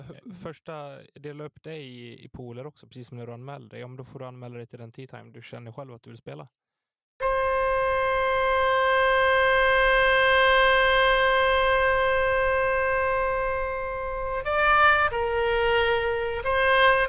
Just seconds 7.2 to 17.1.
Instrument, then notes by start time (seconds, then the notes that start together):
oboe
7.20 C5
14.44 D5
15.11 A#4
16.44 C5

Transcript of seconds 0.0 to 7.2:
Mm. första, dela upp dig i, i pooler också, precis som när du anmäler dig. Ja, men då får du anmäla dig till den T-time du känner själv att du vill spela.